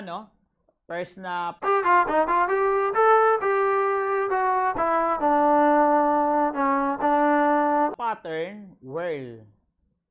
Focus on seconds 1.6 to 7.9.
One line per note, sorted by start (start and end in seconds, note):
1.63 1.84 G4
1.84 2.06 F4
2.08 2.27 D#4
2.27 2.48 F4
2.48 2.93 G4
2.94 3.39 A4
3.41 4.30 G4
4.30 4.75 F#4
4.77 5.19 E4
5.19 6.53 D4
6.53 6.98 C#4
7.01 7.91 D4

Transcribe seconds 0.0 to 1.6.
ano, first na